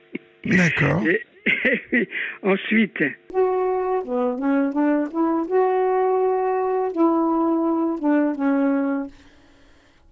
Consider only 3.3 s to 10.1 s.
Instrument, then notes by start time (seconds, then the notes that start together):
saxophone
3.30 F#4
4.04 B3
4.38 C#4
4.72 D4
5.10 E4
5.47 F#4
6.91 E4
7.99 D4
8.35 C#4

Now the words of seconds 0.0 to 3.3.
D'accord. Ensuite,